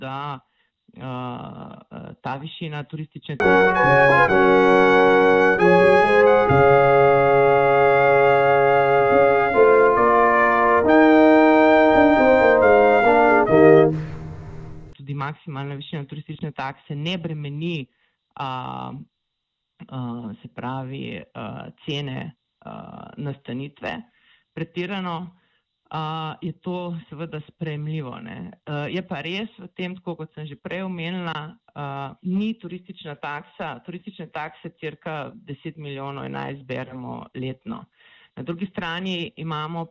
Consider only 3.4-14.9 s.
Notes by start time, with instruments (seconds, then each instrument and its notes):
3.40 tuba F#3, trombone C#4, horn A#4, trumpet F#5
3.65 trombone F#4
3.74 horn B4, trumpet G#5
3.83 tuba C#3, horn C#5
4.10 trombone F4
4.17 horn B4
4.28 tuba F#3, trombone C#4, horn A#4, trumpet F#5
5.58 tuba F3, trombone G#4, horn C#5, trumpet G#5
5.80 tuba F#3
6.02 tuba G#3, horn C5
6.26 trumpet F#5
6.48 tuba C#3, horn C#5, trumpet F5
9.11 tuba C#4
9.53 tuba A3, trombone F4, horn C5
9.95 tuba A#3, horn A#4, trumpet D5
10.84 tuba D#4, trombone D#4, trumpet G5
11.94 tuba D4
12.18 tuba C4, horn C5
12.41 tuba A#3
12.61 tuba G#3, trumpet F5
13.03 tuba A#3, trombone D4, horn A#4
13.27 horn G#4
13.45 tuba D#3, trombone A#3, horn G4, trumpet D#5